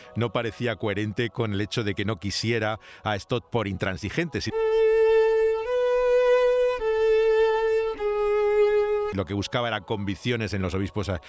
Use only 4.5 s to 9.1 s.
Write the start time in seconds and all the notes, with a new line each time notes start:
4.50 A4
5.65 B4
6.79 A4
7.97 G#4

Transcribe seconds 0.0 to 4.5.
No parecía coherente con el hecho de que no quisiera a Stott por intransigente, si